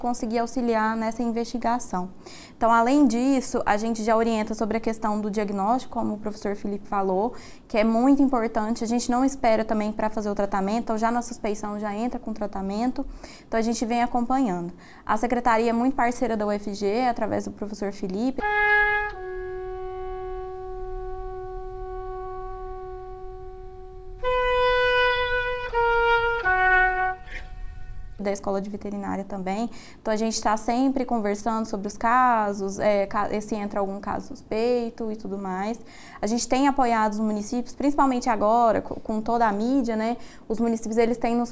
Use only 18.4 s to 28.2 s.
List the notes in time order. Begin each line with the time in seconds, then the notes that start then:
18.40 G#4
19.12 F#4
24.23 B4
25.72 A#4
26.43 F#4